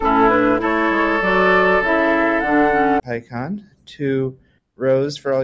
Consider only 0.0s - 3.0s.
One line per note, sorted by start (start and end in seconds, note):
0.00 0.61 A2
0.00 0.29 C#4
0.00 0.61 E4
0.00 0.29 A4
0.29 0.59 D4
0.29 0.59 B4
0.59 0.90 A3
0.59 1.19 E4
0.59 3.00 A4
0.59 1.22 C#5
0.90 1.20 G#3
1.21 1.81 F#3
1.21 1.82 F#4
1.21 1.83 D5
1.81 2.41 C#3
1.81 2.44 E4
1.81 2.40 E5
2.40 3.00 D3
2.40 2.72 D4
2.40 3.00 F#5
2.72 3.00 C#4